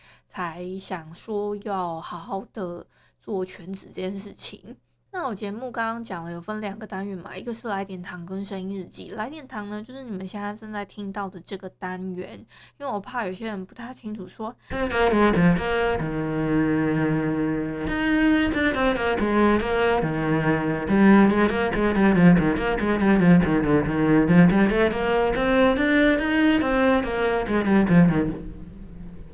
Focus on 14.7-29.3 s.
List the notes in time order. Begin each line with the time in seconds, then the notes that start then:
14.71 C4
14.91 A#3
15.11 G#3
15.36 F3
15.56 A#3
16.00 D#3
17.87 D#4
18.53 D4
18.74 C4
18.96 A#3
19.19 G#3
19.60 A#3
20.02 D#3
20.88 G3
21.30 G#3
21.49 A#3
21.74 G#3
21.95 G3
22.15 F3
22.38 D#3
22.56 A#3
22.80 G#3
23.00 G3
23.20 F3
23.44 D#3
23.64 D3
23.85 D#3
24.28 F3
24.50 G3
24.70 A3
24.91 A#3
25.35 C4
25.76 D4
26.19 D#4
26.61 C4
27.03 A#3
27.47 G#3
27.65 G3
27.89 F3
28.08 D#3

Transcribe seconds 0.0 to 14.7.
才想说要好好的做全职这件事情。那我节目刚刚讲了有分两个单元嘛，一个是来点糖跟声音日记。来点糖呢，就是你们现在正在听到的这个单元，因为我怕有些人不太清楚说，